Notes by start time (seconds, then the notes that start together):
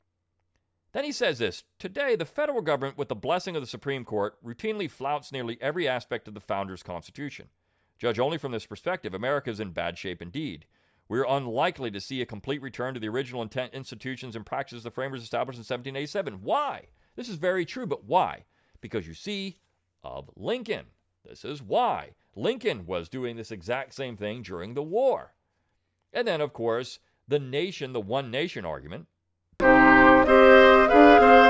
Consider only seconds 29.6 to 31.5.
29.60 C3 D#4 G4 C5
30.24 C4 G4 C5 D#5
30.87 D4 G#4 B4 F5
31.19 C4 C5